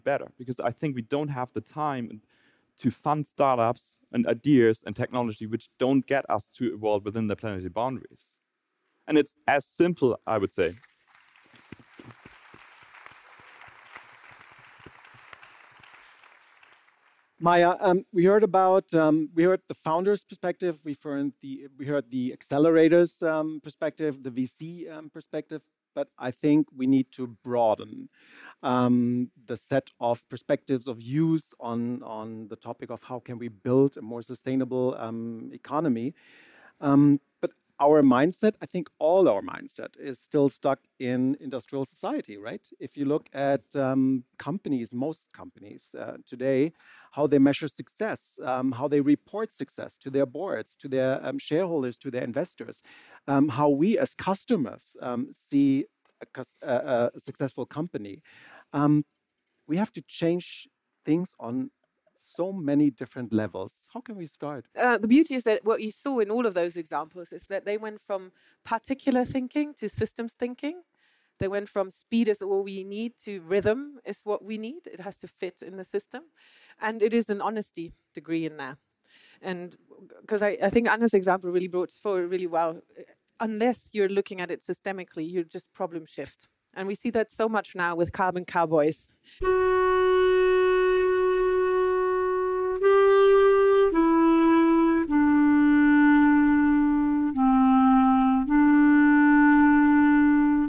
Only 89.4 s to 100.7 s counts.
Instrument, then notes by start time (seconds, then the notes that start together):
clarinet
89.42 F#4
92.81 G4
93.92 E4
95.07 D4
97.32 C4
98.46 D4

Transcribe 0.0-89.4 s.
better because I think we don't have the time to fund startups and ideas and technology which don't get us to world within the planetary boundaries. And it's as simple, I would say. Maja, um, we heard about um, we heard the founders' perspective. We heard the we heard the accelerators' um, perspective, the VC um, perspective. But I think we need to broaden um, the set of perspectives of use on on the topic of how can we build a more sustainable um, economy. but our mindset, I think all our mindset is still stuck in industrial society, right? If you look at um, companies, most companies uh, today, how they measure success, um, how they report success to their boards, to their um, shareholders, to their investors, um, how we as customers um, see a, a, a, successful company. Um, we have to change things on so many different levels. How can we start? Uh, the beauty is that what you saw in all of those examples is that they went from particular thinking to systems thinking. They went from speed is all we need to rhythm is what we need. It has to fit in the system. And it is an honesty degree in there. And because I, I think Anne's example really brought forward really well. Unless you're looking at it systemically, you just problem shift. And we see that so much now with carbon cowboys.